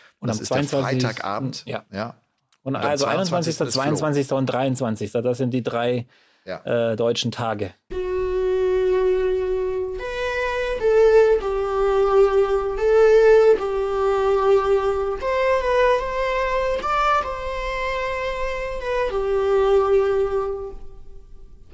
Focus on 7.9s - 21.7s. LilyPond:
\new Staff \with { instrumentName = "viola" } { \time 4/4 \tempo 4 = 150 fis'1~ | fis'4~ fis'16 b'2 a'8.~ | a'8. g'2.~ g'16~ | g'16 a'2 g'4.~ g'16~ |
g'2~ g'16 c''4 b'8.~ | b'16 c''2 d''4 c''8.~ | c''2.~ c''16 b'8. | g'1 | }